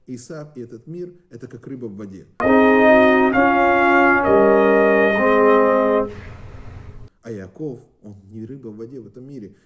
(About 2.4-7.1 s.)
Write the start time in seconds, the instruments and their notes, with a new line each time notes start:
2.40 tuba C4, horn G#4, trumpet D#5
2.46 trombone D#4
2.88 horn F#4
3.32 trombone C#4, tuba C#4, horn F4, trumpet F5
4.23 tuba G3, horn A#4, trumpet D#5
5.13 tuba G#3, trombone C4, horn G#4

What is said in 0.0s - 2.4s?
Исав и этот мир– это как рыба в воде.